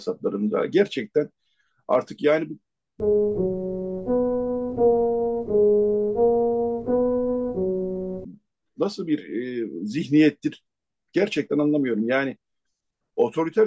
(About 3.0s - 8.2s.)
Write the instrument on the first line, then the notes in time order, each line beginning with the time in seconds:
tuba
3.00 G#3
3.36 F#3
4.06 B3
4.77 A#3
5.48 G#3
6.15 A#3
6.86 B3
7.54 F#3